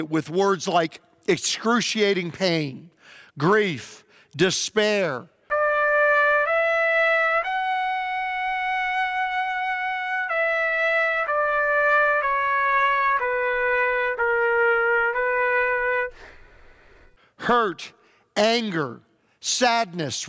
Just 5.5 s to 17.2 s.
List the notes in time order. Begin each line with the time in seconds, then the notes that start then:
5.50 D5
6.46 E5
7.43 F#5
10.29 E5
11.27 D5
12.21 C#5
13.19 B4
14.17 A#4
15.13 B4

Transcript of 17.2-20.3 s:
hurt, anger, sadness,